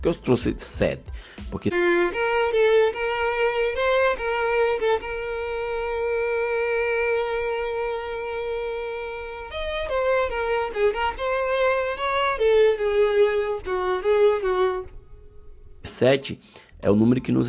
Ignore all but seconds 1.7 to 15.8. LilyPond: \new Staff \with { instrumentName = "violin" } { \time 4/4 \tempo 4 = 146 f'4 ais'4 a'4 ais'4~ | ais'4 c''4 ais'4. a'8 | ais'1~ | ais'1~ |
ais'2. dis''4 | c''4 ais'4 gis'8 ais'8 c''4~ | c''4 cis''4 a'4 gis'4~ | gis'4 fis'4 gis'4 fis'4 | }